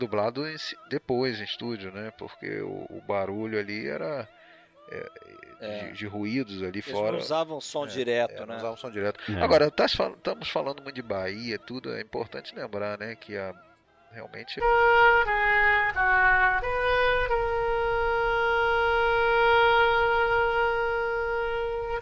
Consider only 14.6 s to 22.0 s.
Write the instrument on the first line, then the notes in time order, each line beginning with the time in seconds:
oboe
14.60 A#4
15.25 G#4
15.95 F#4
16.62 B4
17.29 A#4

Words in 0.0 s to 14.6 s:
dublado em depois em estúdio, né? Porque o, o barulho ali era. É, É. de, de ruídos ali Eles fora. não usavam som É, direto, É, né? não usavam som direto. É. Agora, tá estamos falando muito de Bahia, tudo. É importante lembrar, né, que a, realmente